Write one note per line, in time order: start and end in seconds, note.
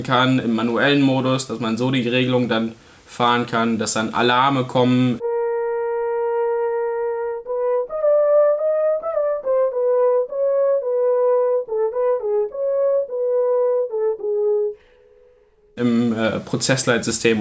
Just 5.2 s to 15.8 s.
5.20 7.44 A#4
7.45 7.87 B4
7.89 8.02 D#5
8.02 8.58 D5
8.58 9.00 D#5
9.02 9.14 E5
9.14 9.42 D5
9.43 9.71 C5
9.72 10.28 B4
10.29 10.81 C#5
10.81 11.65 B4
11.68 11.92 A4
11.92 12.20 B4
12.20 12.48 G#4
12.51 13.07 C#5
13.08 13.90 B4
13.90 14.18 A4
14.18 14.75 G#4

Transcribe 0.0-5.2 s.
kann, im manuellen Modus, dass man so die Regelung dann fahren kann, dass dann Alarme kommen